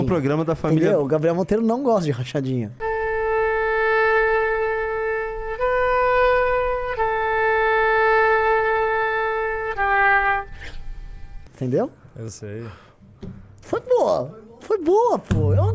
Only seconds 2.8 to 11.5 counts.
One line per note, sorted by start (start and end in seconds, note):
2.80 5.58 A4
5.58 6.97 B4
6.97 9.75 A4
9.75 10.45 G4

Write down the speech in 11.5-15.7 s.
Entendeu? Eu sei. Foi boa. Foi boa, pô.